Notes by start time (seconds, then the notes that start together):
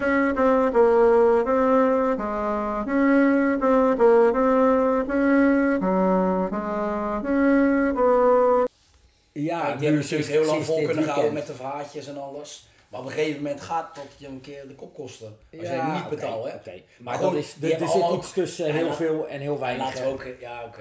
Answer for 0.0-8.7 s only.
0.00 C#4
0.35 C4
0.73 A#3
1.45 C4
2.17 G#3
2.85 C#4
3.60 C4
3.98 A#3
4.32 C4
5.07 C#4
5.80 F#3
6.50 G#3
7.22 C#4
7.95 B3